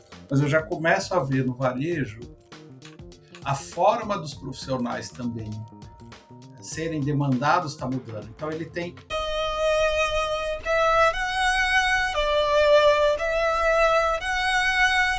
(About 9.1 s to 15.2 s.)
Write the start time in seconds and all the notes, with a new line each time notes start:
9.10 D#5
10.65 E5
11.13 F#5
12.14 D5
13.18 E5
14.20 F#5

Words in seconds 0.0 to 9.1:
mas eu já começo a ver no varejo a forma dos profissionais também serem demandados está mudando. Então ele tem,